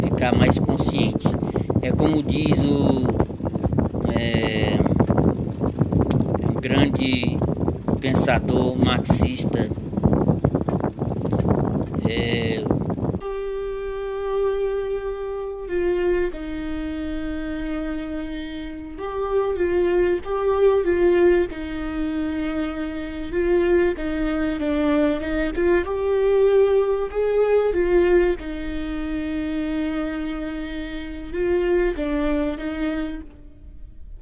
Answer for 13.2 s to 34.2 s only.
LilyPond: \new Staff \with { instrumentName = "viola" } { \time 4/4 \tempo 4 = 96 g'1 | f'4 dis'2.~ | dis'4~ dis'16 g'4 f'4 g'8.~ | g'16 f'4 dis'2~ dis'8.~ |
dis'16 f'4 dis'4 d'4 dis'8 f'16~ | f'16 g'2 gis'4 f'8.~ | f'16 dis'2.~ dis'8.~ | dis'4 f'4 d'4 dis'4 | }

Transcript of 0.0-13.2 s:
ficar mais consciente. É como diz o é, é grande pensador marxista, é,